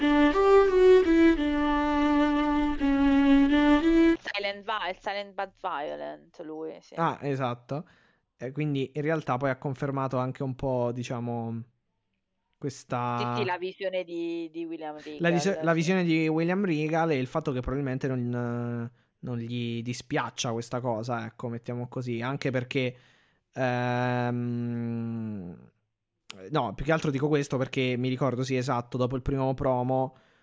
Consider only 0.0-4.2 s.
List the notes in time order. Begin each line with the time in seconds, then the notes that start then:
0.00 D4
0.33 G4
0.68 F#4
1.05 E4
1.36 D4
2.80 C#4
3.49 D4
3.81 E4